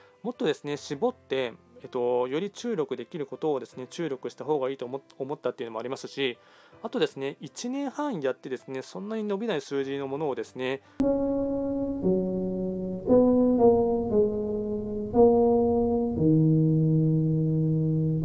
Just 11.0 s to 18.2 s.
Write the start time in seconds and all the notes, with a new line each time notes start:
11.00 C#4
12.03 F#3
13.08 B3
13.58 A#3
14.10 G#3
15.13 A#3
16.16 D#3